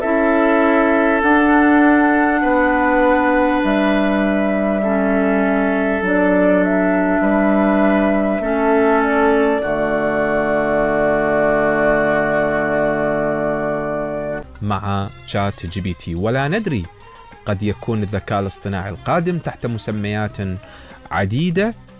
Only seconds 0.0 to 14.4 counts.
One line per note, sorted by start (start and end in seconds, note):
0.00 1.22 C#4
0.00 1.22 E4
0.00 2.40 A4
0.00 1.20 E5
1.22 4.82 D4
1.22 2.42 D4
1.22 3.62 F#5
2.41 3.62 B3
2.41 4.81 B4
3.63 6.01 G3
3.63 6.04 E5
4.82 6.02 C#4
4.82 7.21 A4
6.01 7.20 F#3
6.01 8.40 D4
6.01 6.63 D5
6.63 9.01 E5
7.20 8.39 G3
7.20 8.41 B4
8.39 9.59 A3
8.39 9.61 C#4
8.39 9.61 A4
9.01 14.41 D5
9.62 14.42 D3
9.62 14.42 A3
9.62 14.42 F#4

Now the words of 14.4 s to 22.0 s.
مع شات جي بي تي. ولا ندري قد يكون الذكاء الاصطناعي القادم تحت مسميات عديدة